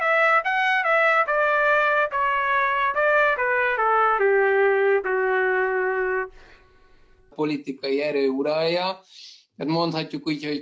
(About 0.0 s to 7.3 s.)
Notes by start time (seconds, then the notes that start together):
0.00 E5
0.44 F#5
0.84 E5
1.26 D5
2.11 C#5
2.94 D5
3.37 B4
3.77 A4
4.19 G4
5.04 F#4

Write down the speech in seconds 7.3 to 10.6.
politikai erő uralja. Tehát mondhatjuk úgy, hogy